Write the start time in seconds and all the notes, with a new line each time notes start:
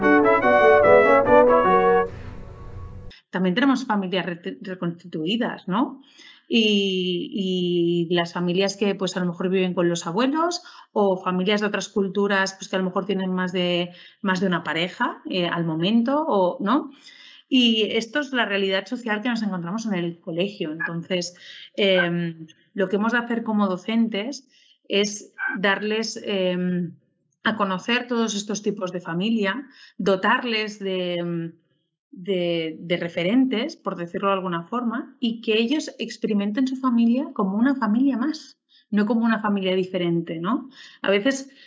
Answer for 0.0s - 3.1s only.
0.00 D4 F#4 A4 F#5
0.22 C#4 E4 E5
0.41 B3 F#4 D5 F#5
0.60 A3
0.82 G#3 B3 E5
1.03 A#3 C#4 C#5
1.25 B3 D4 B4 D5
1.47 E4 C#5
1.64 F#3 F#4 A#4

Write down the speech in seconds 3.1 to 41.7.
también tenemos familias reconstituidas, ¿no? Y, las familias que pues a lo mejor viven con los abuelos o familias de otras culturas pues que a lo mejor tienen más de, más de una pareja eh, al momento o no. Y esto es la realidad social que nos encontramos en el colegio. Entonces, em, lo que hemos de hacer como docentes es darles em, a conocer todos estos tipos de familia, dotarles de, de, referentes, por decirlo de alguna forma, y que ellos experimenten su familia como una familia más, no como una familia diferente, ¿no? A veces